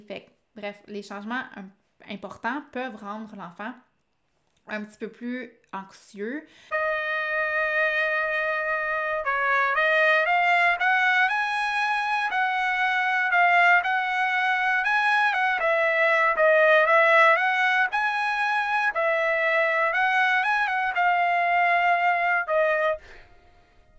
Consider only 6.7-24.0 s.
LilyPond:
\new Staff \with { instrumentName = "trumpet" } { \time 4/4 \tempo 4 = 118 dis''1~ | dis''4 cis''4 dis''4 f''4 | fis''4 gis''2 fis''4~ | fis''4 f''4 fis''2 |
gis''4 fis''8 e''4. dis''4 | e''4 fis''4 gis''2 | e''2 fis''4 gis''8 fis''8 | f''2. dis''4 | }